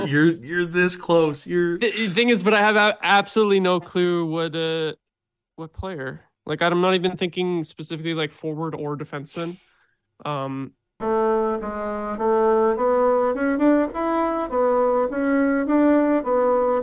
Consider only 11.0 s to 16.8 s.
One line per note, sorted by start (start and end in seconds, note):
11.00 11.58 A3
11.61 12.18 G#3
12.18 12.76 A3
12.76 13.34 B3
13.34 13.58 C#4
13.58 13.87 D4
13.93 14.49 E4
14.49 15.08 B3
15.10 15.66 C#4
15.66 16.23 D4
16.23 16.81 B3